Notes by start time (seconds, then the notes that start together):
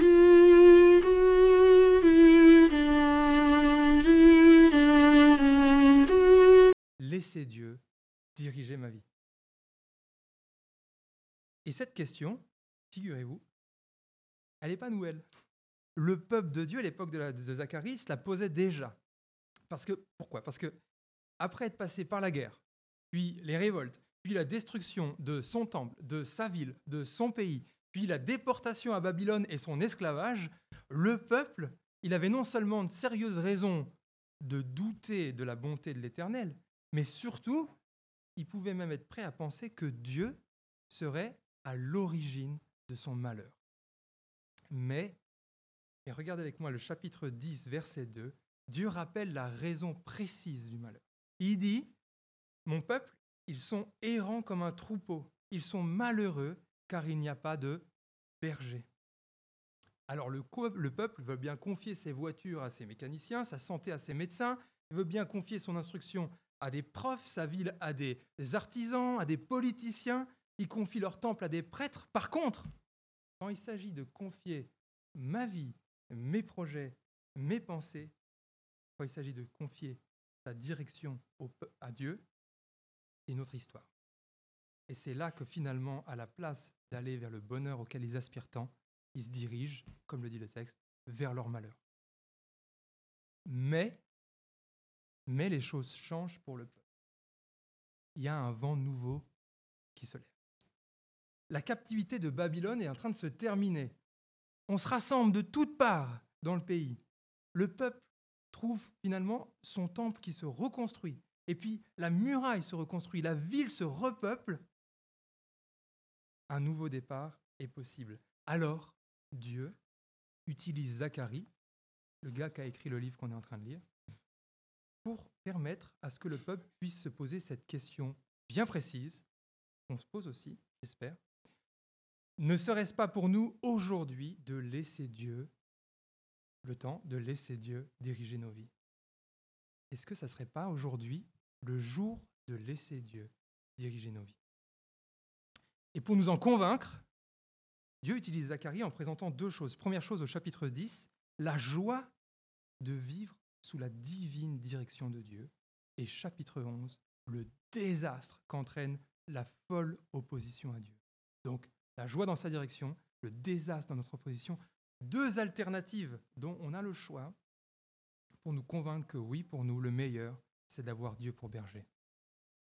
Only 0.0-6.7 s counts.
0.00 F4
1.02 F#4
2.02 E4
2.70 D4
4.04 E4
4.71 D4
5.37 C#4
6.08 F#4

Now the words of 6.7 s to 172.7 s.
laisser Dieu diriger ma vie? Et cette question, figurez-vous, elle n'est pas nouvelle le peuple de Dieu à l'époque de, Zacharie la posait déjà. Parce que, pourquoi? Parce que, après être passé par la guerre, puis les révoltes, puis la destruction de son temple, de sa ville, de son pays, la déportation à Babylone et son esclavage, le peuple, il avait non seulement de sérieuses raisons de douter de la bonté de l'Éternel, mais surtout, il pouvait même être prêt à penser que Dieu serait à l'origine de son malheur. Mais et regardez avec moi le chapitre 10, verset 2. Dieu rappelle la raison précise du malheur. Il dit, Mon peuple, ils sont errants comme un troupeau. Ils sont malheureux car il n'y a pas de berger. Alors le, le, peuple veut bien confier ses voitures à ses mécaniciens, sa santé à ses médecins, il veut bien confier son instruction à des profs, sa ville à des artisans, à des politiciens, il confie leur temple à des prêtres. Par contre, quand il s'agit de confier ma vie, mes projets, mes pensées, quand il s'agit de confier sa direction à Dieu, c'est une autre histoire. Et c'est là que finalement, à la place d'aller vers le bonheur auquel ils aspirent tant, ils se dirigent, comme le dit le texte, vers leur malheur. Mais, mais les choses changent pour le peuple. Il y a un vent nouveau qui se lève. La captivité de Babylone est en train de se terminer on se rassemble de toutes parts dans le pays. Le peuple trouve finalement son temple qui se reconstruit. Et puis la muraille se reconstruit, la ville se repeuple. Un nouveau départ est possible. Alors, Dieu utilise Zacharie, le gars qui a écrit le livre qu'on est en train de lire, pour permettre à ce que le peuple puisse se poser cette question bien précise, qu'on se pose aussi, j'espère, ne serait-ce pas pour nous aujourd'hui de laisser Dieu le temps de laisser Dieu diriger nos vies? Est-ce que ça ne serait pas aujourd'hui le jour de laisser Dieu diriger nos vies? Et pour nous en convaincre, Dieu utilise Zacharie en présentant deux choses. Première chose au chapitre 10, la joie de vivre sous la divine direction de Dieu. Et chapitre 11, le désastre qu'entraîne la folle opposition à Dieu. Donc, la joie dans sa direction, le désastre dans notre opposition, deux alternatives dont on a le choix pour nous convaincre que oui, pour nous, le meilleur, c'est d'avoir Dieu pour berger.